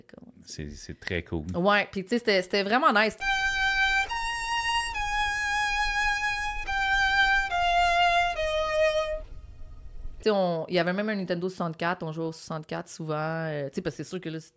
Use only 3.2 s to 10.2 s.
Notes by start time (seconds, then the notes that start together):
3.20 G5
4.09 A#5
4.93 G#5
6.66 G5
7.49 F5
8.35 D#5